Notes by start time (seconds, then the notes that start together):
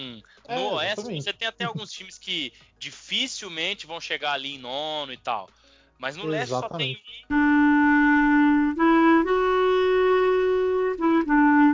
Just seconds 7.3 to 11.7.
7.30 D4
8.76 E4
9.24 F#4
10.98 E4
11.25 D4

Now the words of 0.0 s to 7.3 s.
no é, Oeste, você tem até alguns times que dificilmente vão chegar ali em nono e tal. Mas no Leste só tem